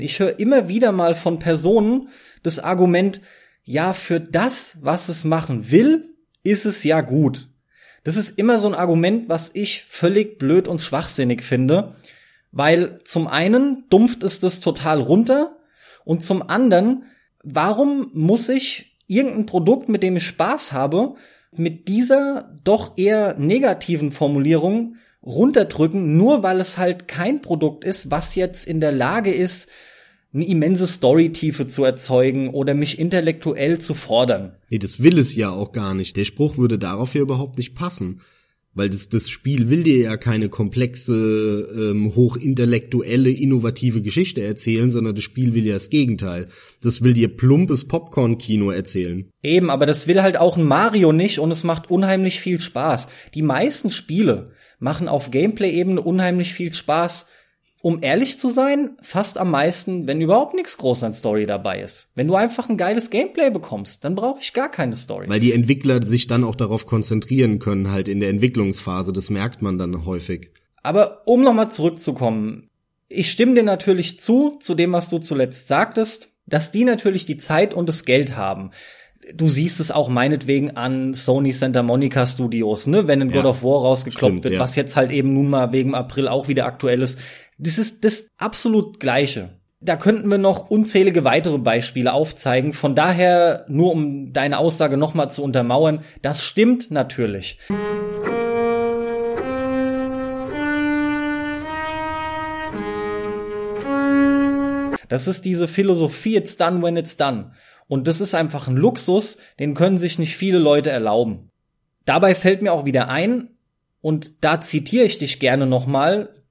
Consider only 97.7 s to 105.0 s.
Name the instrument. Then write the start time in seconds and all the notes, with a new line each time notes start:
double bass
97.70 G#3
98.28 A#3
99.39 C4
100.51 D4
101.61 D#4
102.73 G#3
103.82 C#4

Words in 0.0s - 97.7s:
Ich höre immer wieder mal von Personen das Argument, ja, für das, was es machen will, ist es ja gut. Das ist immer so ein Argument, was ich völlig blöd und schwachsinnig finde, weil zum einen dumpft es das total runter und zum anderen, warum muss ich irgendein Produkt, mit dem ich Spaß habe, mit dieser doch eher negativen Formulierung runterdrücken, nur weil es halt kein Produkt ist, was jetzt in der Lage ist, eine immense Storytiefe zu erzeugen oder mich intellektuell zu fordern. Nee, das will es ja auch gar nicht. Der Spruch würde darauf ja überhaupt nicht passen. Weil das, das Spiel will dir ja keine komplexe, ähm, hochintellektuelle, innovative Geschichte erzählen, sondern das Spiel will ja das Gegenteil. Das will dir plumpes Popcorn-Kino erzählen. Eben, aber das will halt auch ein Mario nicht und es macht unheimlich viel Spaß. Die meisten Spiele machen auf Gameplay-Ebene unheimlich viel Spaß um ehrlich zu sein, fast am meisten, wenn überhaupt nichts groß an Story dabei ist. Wenn du einfach ein geiles Gameplay bekommst, dann brauche ich gar keine Story. Weil die Entwickler sich dann auch darauf konzentrieren können, halt in der Entwicklungsphase. Das merkt man dann häufig. Aber um nochmal zurückzukommen, ich stimme dir natürlich zu, zu dem, was du zuletzt sagtest, dass die natürlich die Zeit und das Geld haben du siehst es auch meinetwegen an Sony Santa Monica Studios, ne, wenn ein ja, God of War rausgekloppt stimmt, wird, ja. was jetzt halt eben nun mal wegen April auch wieder aktuell ist. Das ist das absolut Gleiche. Da könnten wir noch unzählige weitere Beispiele aufzeigen. Von daher, nur um deine Aussage nochmal zu untermauern, das stimmt natürlich.